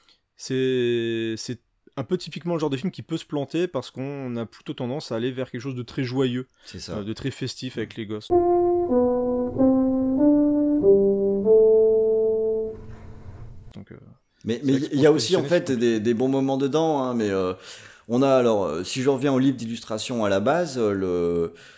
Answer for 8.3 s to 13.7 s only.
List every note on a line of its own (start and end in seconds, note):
8.30 8.88 F4
8.88 9.51 B3
9.57 10.17 C4
10.17 10.80 D4
10.81 11.43 G3
11.43 12.70 A3